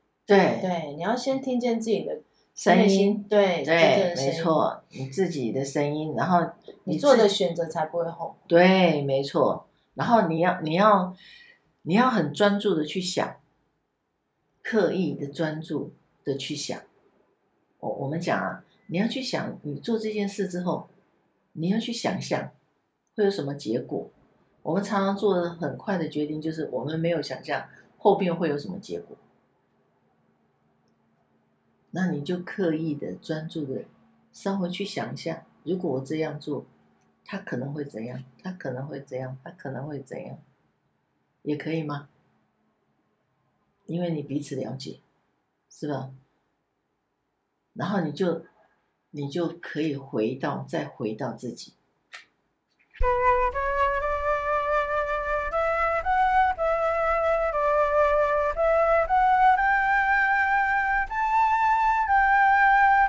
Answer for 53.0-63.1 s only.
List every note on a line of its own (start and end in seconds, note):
53.01 53.52 B4
53.53 54.00 C#5
54.00 55.51 D5
55.51 56.02 E5
56.03 56.53 F#5
56.57 57.52 E5
57.52 58.53 D5
58.55 59.06 E5
59.07 59.56 F#5
59.56 61.07 G5
61.09 62.07 A5
62.07 63.08 G5